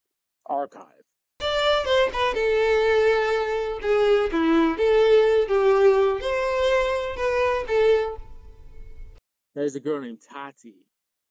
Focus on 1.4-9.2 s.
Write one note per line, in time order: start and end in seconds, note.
1.40 1.85 D5
1.85 2.09 C5
2.13 2.34 B4
2.34 3.79 A4
3.81 4.30 G#4
4.31 4.77 E4
4.77 5.48 A4
5.48 6.20 G4
6.20 7.16 C5
7.16 7.64 B4
7.67 8.15 A4